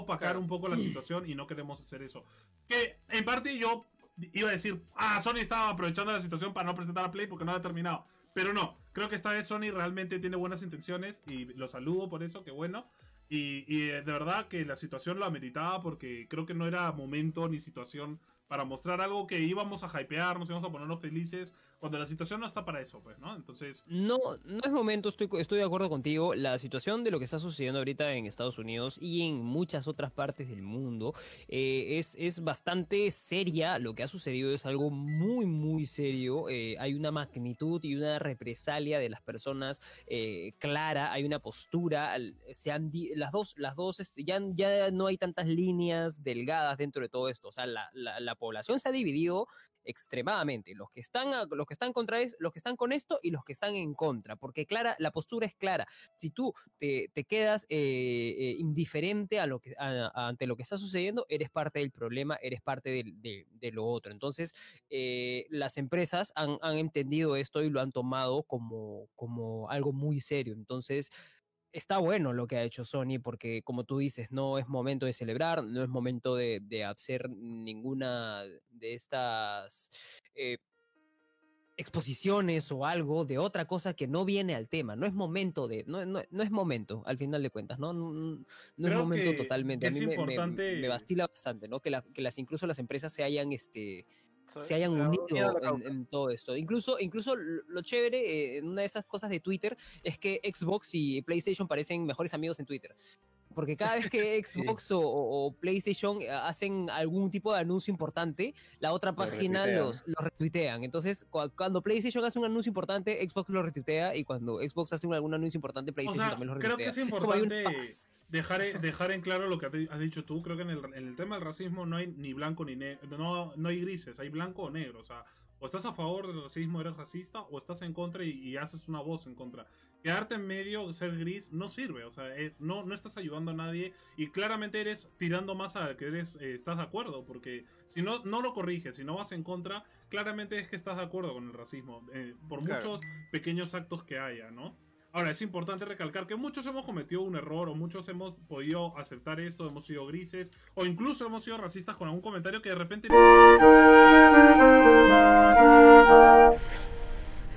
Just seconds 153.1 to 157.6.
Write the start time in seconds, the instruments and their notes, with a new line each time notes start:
153.10 bassoon A#3, clarinet F4, oboe D5, flute A#5
153.58 bassoon D#3, clarinet D#4, oboe A#4, flute G5
154.10 bassoon D#4
154.31 bassoon D4
154.58 bassoon C4, oboe C5
154.83 bassoon A#3
155.06 bassoon G#3, flute F5
155.55 bassoon A#3, clarinet D4, oboe A#4
156.04 bassoon D#3, clarinet A#3, flute G5